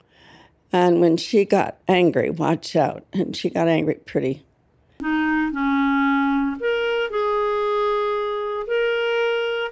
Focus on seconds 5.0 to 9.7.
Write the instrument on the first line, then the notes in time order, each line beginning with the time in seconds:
clarinet
5.00 D#4
5.51 C#4
6.59 A#4
7.10 G#4
8.66 A#4